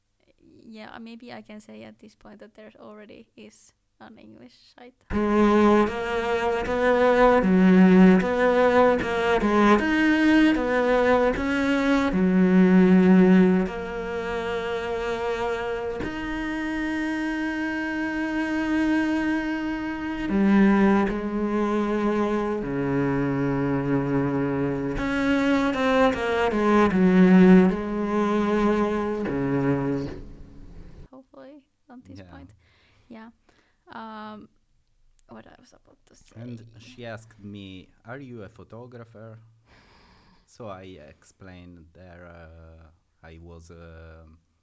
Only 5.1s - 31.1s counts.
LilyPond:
\new Staff \with { instrumentName = "cello" } { \time 4/4 \tempo 4 = 77 gis4 ais4 b4 fis4 | b4 ais8 gis8 dis'4 b4 | cis'4 fis2 ais4~ | ais2 dis'2~ |
dis'2.~ dis'8 g8~ | g8 gis2 cis4.~ | cis4. cis'4 c'8 ais8 gis8 | fis4 gis2 cis4 | }